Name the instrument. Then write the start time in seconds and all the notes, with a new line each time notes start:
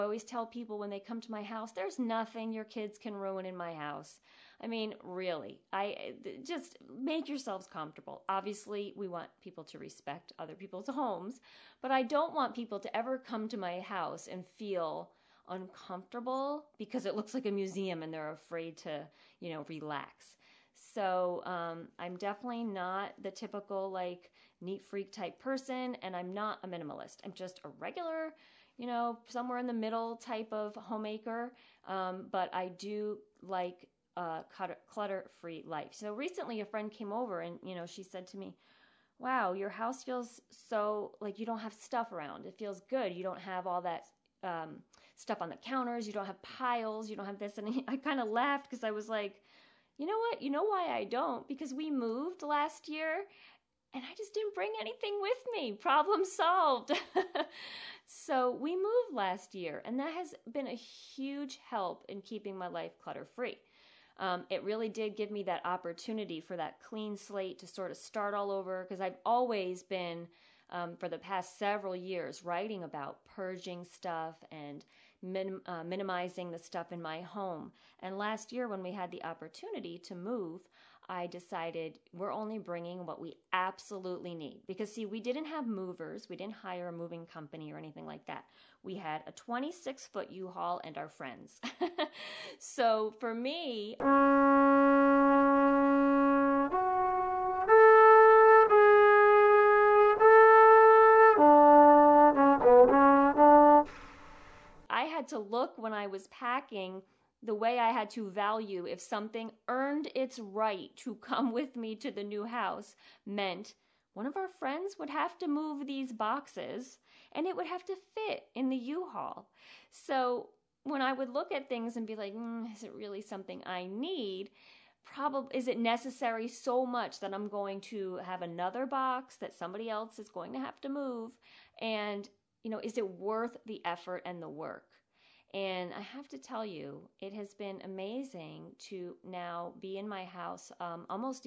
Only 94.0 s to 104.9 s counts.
trombone
94.00 C#4
96.70 F#4
97.68 A4
98.69 G#4
100.19 A4
101.37 D4
102.34 C#4
102.63 B3
102.89 C#4
103.35 D4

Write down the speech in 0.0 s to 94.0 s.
always tell people when they come to my house, there's nothing your kids can ruin in my house. I mean, really, I just make yourselves comfortable. Obviously, we want people to respect other people's homes, but I don't want people to ever come to my house and feel uncomfortable because it looks like a museum and they're afraid to, you know, relax. So um, I'm definitely not the typical like neat freak type person, and I'm not a minimalist. I'm just a regular, you know, somewhere in the middle type of homemaker. Um, but I do like a clutter free life. So recently, a friend came over and, you know, she said to me, Wow, your house feels so like you don't have stuff around. It feels good. You don't have all that um, stuff on the counters. You don't have piles. You don't have this. And I kind of laughed because I was like, you know what? You know why I don't? Because we moved last year and I just didn't bring anything with me. Problem solved. so we moved last year, and that has been a huge help in keeping my life clutter free um, it really did give me that opportunity for that clean slate to sort of start all over because I've always been, um, for the past several years, writing about purging stuff and minim- uh, minimizing the stuff in my home. And last year, when we had the opportunity to move, I decided we're only bringing what we absolutely need. Because, see, we didn't have movers, we didn't hire a moving company or anything like that. We had a 26 foot U Haul and our friends. so, for me,